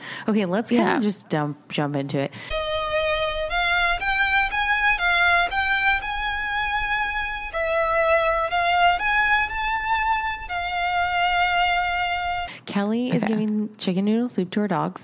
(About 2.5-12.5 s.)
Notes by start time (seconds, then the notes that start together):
2.50 D#5
3.49 F5
4.00 G5
4.51 G#5
4.98 F5
5.50 G5
6.01 G#5
7.52 E5
8.50 F5
8.99 G#5
9.49 A5
10.48 F5